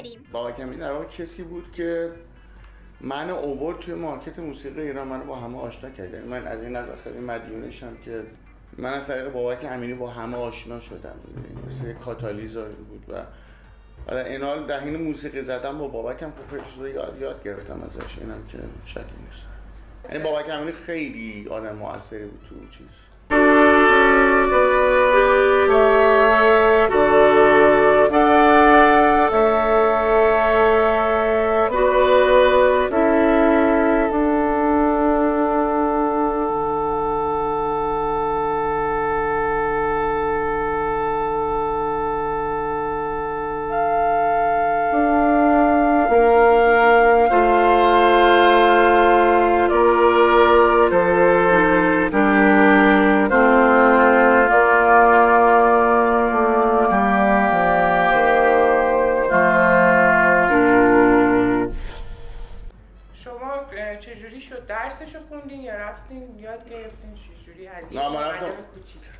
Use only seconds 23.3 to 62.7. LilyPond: <<
  \new Staff \with { instrumentName = "flute" } { \time 4/4 \tempo 4 = 50 d''2 e''4 d''4 | fis''4 e''2 d''4 | e''4 fis''2.~ | fis''1~ |
fis''4 f''2.~ | f''2 d''4 c''4 | ais'4 c''4 d''2~ | d''4 c''2 ais'4 | }
  \new Staff \with { instrumentName = "oboe" } { \time 4/4 a'4 b'4 cis''4 a'4 | d''4 cis''2 b'4 | a'1~ | a'1~ |
a'2. ais'4 | c''2 ais'4 a'4 | g'4 f'2. | g'2 f'2 | }
  \new Staff \with { instrumentName = "clarinet" } { \time 4/4 fis'4. g'4 a'8 fis'4 | a'2. fis'4 | e'4 d'2.~ | d'1~ |
d'1 | f'2.~ f'8 dis'8 | d'4 c'4 ais2~ | ais2 a4 d'4 | }
  \new Staff \with { instrumentName = "bassoon" } { \time 4/4 d'8 cis'8 b4 a4 d4 | d'4 a2 b4 | cis'4 d'2 d4~ | d1~ |
d2 d'4 ais4 | a2 ais4 f4 | g4 a4 ais4. a8 | g8 f8 dis4 f4 ais,4 | }
>>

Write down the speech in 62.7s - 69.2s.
شما چجوری شد؟ درسش رو خوندین یا رفتین؟ یاد گرفتین؟ چجوری نه، من رفتم.